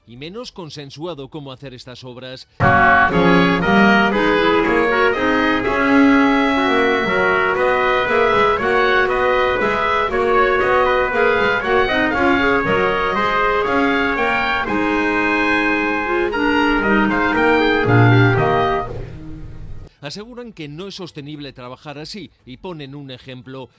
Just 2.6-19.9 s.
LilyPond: <<
  \new Staff \with { instrumentName = "oboe" } { \time 4/4 \tempo 4 = 118 fis'4 cis''4 dis''4 b'4 | cis''4 dis''4 e''2~ | e''4.~ e''16 dis''4 e''4 fis''16~ | fis''8. dis''4 e''4 cis''4 dis''16~ |
dis''8. f''4 fis''4 f''4 dis''16~ | dis''4.~ dis''16 f''4 g''4 gis''16~ | gis''2. ais''4 | dis''8 f''8 g''4 f''4 dis''4 | }
  \new Staff \with { instrumentName = "trumpet" } { \time 4/4 cis'4 gis'4 ais'4 gis'4~ | gis'8 ais'8 gis'2~ gis'8. fis'16~ | fis'8. ais'4 b'2 cis''16~ | cis''8. b'2 cis''4~ cis''16~ |
cis''16 b'4. cis''8 dis''8 cis''4~ cis''16~ | cis''8. c''4 cis''2 c''16~ | c''2. ais'4~ | ais'8 c''8 ais'8 gis'4 g'4. | }
  \new Staff \with { instrumentName = "clarinet" } { \time 4/4 ais4 cis'4 ais4 dis'8 e'8~ | e'8 fis'8 dis'4 cis'2~ | cis'8. fis'2 gis'4 fis'16~ | fis'4.~ fis'16 gis'4 fis'4~ fis'16~ |
fis'8. gis'4 fis'8 dis'8 f'8 gis'8 ais'16~ | ais'8. gis'2 ais'4 dis'16~ | dis'2~ dis'8 f'8 d'4 | dis'2 d'4 ais4 | }
  \new Staff \with { instrumentName = "double bass" } { \time 4/4 fis4 f4 g4 gis4 | ais4 c'4 cis'2 | ais8. fis4 b4 ais8 gis8 ais16~ | ais8. b4 gis4 ais4 b16~ |
b8. ais8 gis8 ais8 c'8 cis'4 fis16~ | fis8. gis4 cis'4 ais4 gis16~ | gis1 | g8 gis8 ais4 ais,4 dis4 | }
>>